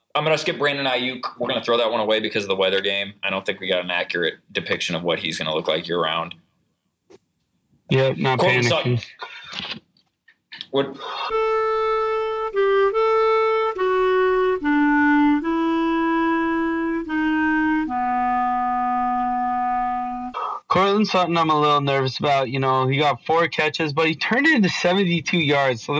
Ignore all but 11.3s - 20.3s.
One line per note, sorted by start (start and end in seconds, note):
11.30 12.53 A4
12.53 12.91 G4
12.91 13.74 A4
13.75 14.58 F#4
14.61 15.41 D4
15.41 17.05 E4
17.05 17.86 D#4
17.86 20.33 B3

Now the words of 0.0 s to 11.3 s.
I'm going to skip Brandon Aiyuk. We're going to throw that one away because of the weather game. I don't think we got an accurate depiction of what he's going to look like year round. Yeah, not Courtland panicking. Sutton. What?